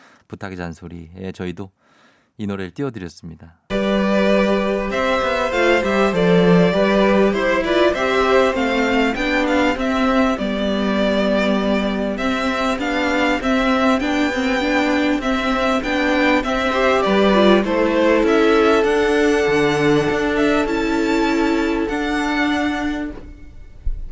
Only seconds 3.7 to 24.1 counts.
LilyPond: <<
  \new Staff \with { instrumentName = "violin" } { \time 4/4 \tempo 4 = 99 d''2 e''4 f''8 e''8 | d''2 c''8 d''8 e''4 | f''4 g''8 f''8 e''4 d''4~ | d''2 e''4 f''4 |
e''4 g''2 e''4 | g''4 e''4 d''4 c''4 | e''4 fis''2~ fis''8 e''8 | a''2 fis''2 | }
  \new Staff \with { instrumentName = "violin" } { \time 4/4 b'2 c''2~ | c''4 b'4 c''8 b'8 c''4~ | c''4 g'2.~ | g'1~ |
g'1~ | g'4. c''8 b'4 a'4~ | a'1~ | a'1 | }
  \new Staff \with { instrumentName = "viola" } { \time 4/4 g'2. f'8 g'8 | a'4 g'4. f'8 g'4 | c'4 d'4 c'4 b4~ | b2 c'4 d'4 |
c'4 d'8 c'8 d'4 c'4 | d'4 c'8 g'4 f'8 e'4~ | e'4 d'2. | e'2 d'2 | }
  \new Staff \with { instrumentName = "cello" } { \time 4/4 g2 c'8 b8 a8 g8 | f4 g4 e'4 c'4 | a4 b4 c'4 g4~ | g2 c'4 b4 |
c'4 b2 c'4 | b4 c'4 g4 a4 | cis'4 d'4 d4 d'4 | cis'2 d'2 | }
>>